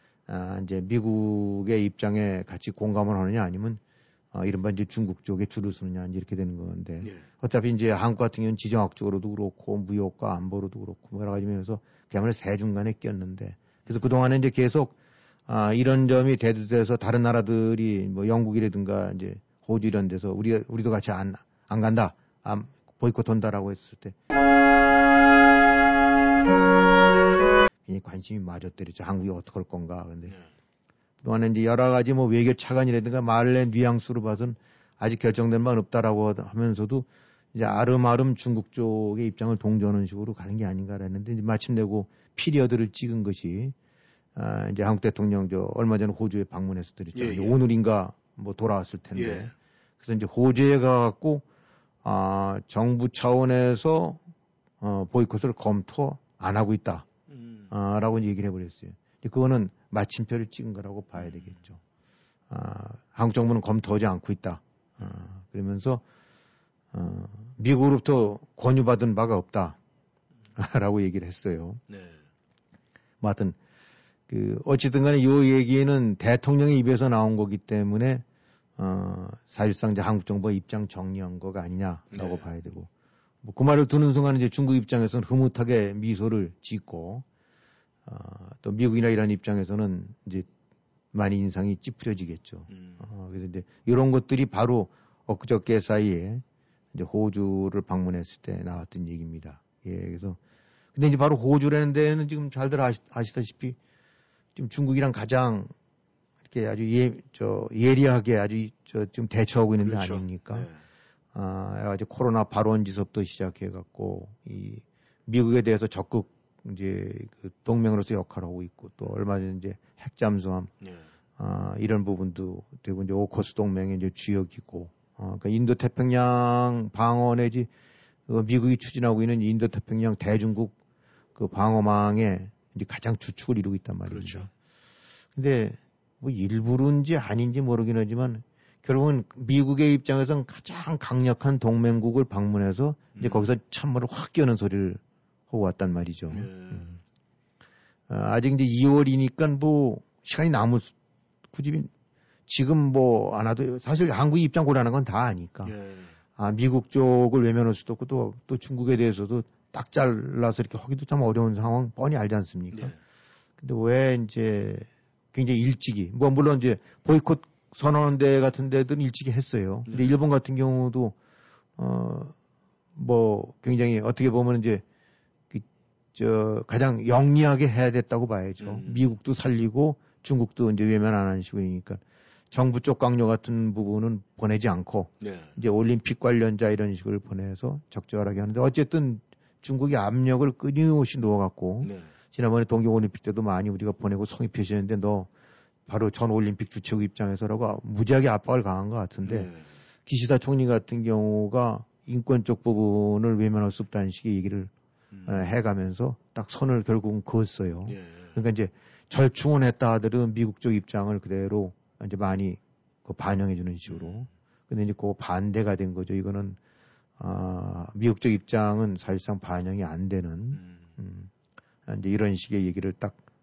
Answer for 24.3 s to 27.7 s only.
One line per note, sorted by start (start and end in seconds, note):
24.30 26.46 C#3
24.30 27.06 C#4
24.30 26.44 G#4
24.30 26.47 F5
26.44 27.38 F#3
26.44 27.36 A#4
26.44 27.68 C#5
27.09 27.68 F#4
27.38 27.68 G#3
27.38 27.68 B4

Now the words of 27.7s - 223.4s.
굉장히 관심이 맞았더랬죠. 한국이 어떻게 할 건가. 근데 네. 그동안에 이제 여러 가지 뭐 외교 차관이라든가 말의 뉘앙스로 봐선 아직 결정된 바는 없다라고 하면서도 이제 아름아름 중국 쪽의 입장을 동조하는 식으로 가는 게 아닌가 했는데 이제 마침내고 피리어드를 찍은 것이 아, 이제 한국 대통령 저 얼마 전에 호주에 방문했었더랬죠. 예, 이제 예. 오늘인가 뭐 돌아왔을 텐데 예. 그래서 이제 호주에 가갖고 아, 정부 차원에서 어, 보이콧을 검토 안 하고 있다. 음. 아, 라고 이제 얘기를 해버렸어요. 그거는 마침표를 찍은 거라고 봐야 되겠죠. 아, 한국 정부는 검토하지 않고 있다. 아, 그러면서 어, 미국으로부터 권유받은 바가 없다. 라고 얘기를 했어요. 네. 뭐 하여튼, 그, 어찌든 간에 요 얘기는 대통령의 입에서 나온 거기 때문에, 어, 사실상 이제 한국 정부가 입장 정리한 거가 아니냐라고 네. 봐야 되고, 뭐 그 말을 듣는 순간 이제 중국 입장에서는 흐뭇하게 미소를 짓고, 어, 또 미국이나 이란 입장에서는 이제 많이 인상이 찌푸려지겠죠. 음. 어, 그래서 이제 이런 것들이 바로 엊그저께 사이에 이제 호주를 방문했을 때 나왔던 얘기입니다. 예, 그래서 근데 이제 바로 호주라는 데는 지금 잘들 아시, 아시다시피 지금 중국이랑 가장 이렇게 아주 예, 저 예리하게 아주 저 지금 대처하고 있는 데 그렇죠. 아닙니까? 네. 아, 여러 가지 코로나 발원지서부터 시작해 갖고, 이, 미국에 대해서 적극, 이제, 그 동맹으로서 역할을 하고 있고, 또 얼마 전에 이제 핵잠수함, 네. 아, 이런 부분도 되고, 이제 오커스 동맹의 이제 주역이고, 어, 그러니까 인도 태평양 방어 내지, 어, 미국이 추진하고 있는 인도 태평양 대중국 그 방어망의 이제 가장 주축을 이루고 있단 말이죠. 그렇죠. 근데 뭐 일부러인지 아닌지 모르긴 하지만 결국은 미국의 입장에서는 가장 강력한 동맹국을 방문해서 이제 음. 거기서 찬물을 확 끼얹는 소리를 하고 왔단 말이죠. 네. 음. 아, 아직 이제 2월이니까 뭐 시간이 남을 수- 굳이 지금 뭐 안 와도 사실 한국 입장 고려하는 건 다 아니까. 네. 아, 미국 쪽을 외면할 수도 없고 또, 또 중국에 대해서도 딱 잘라서 이렇게 하기도 참 어려운 상황 뻔히 알지 않습니까? 네. 근데 왜 이제 굉장히 일찍이 뭐 물론 이제 보이콧 선언대 같은 데들은 일찍이 했어요. 근데 네. 일본 같은 경우도 어 뭐 굉장히 어떻게 보면 이제 그저 가장 영리하게 해야 됐다고 봐야죠. 음. 미국도 살리고 중국도 이제 외면 안 하는 식이니까 정부 쪽 강요 같은 부분은 보내지 않고 네. 이제 올림픽 관련자 이런 식을 보내서 적절하게 하는데 어쨌든 중국이 압력을 끊임없이 놓아갖고 네. 지난번에 동계올림픽 때도 많이 우리가 보내고 성의 표시했는데 너 바로 전 올림픽 주최국 입장에서라고 무지하게 압박을 강한 것 같은데 네. 기시다 총리 같은 경우가 인권 쪽 부분을 외면할 수 없다는 식의 얘기를 음. 어, 해가면서 딱 선을 결국은 그었어요. 예. 그러니까 이제 절충은 했다 하더라도 미국 쪽 입장을 그대로 이제 많이 그 반영해 주는 식으로. 음. 근데 이제 그 반대가 된 거죠. 이거는 아, 미국 쪽 입장은 사실상 반영이 안 되는 음. 음, 이제 이런 식의 얘기를 딱